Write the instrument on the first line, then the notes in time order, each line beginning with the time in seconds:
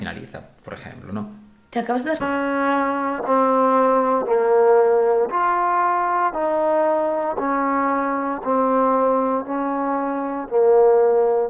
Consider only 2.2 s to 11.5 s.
trombone
2.20 C#4
3.26 C4
4.25 A#3
5.29 F4
6.33 D#4
7.38 C#4
8.44 C4
9.44 C#4
10.48 A#3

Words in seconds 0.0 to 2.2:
finaliza, por ejemplo, ¿no? ¿Te acabas de dar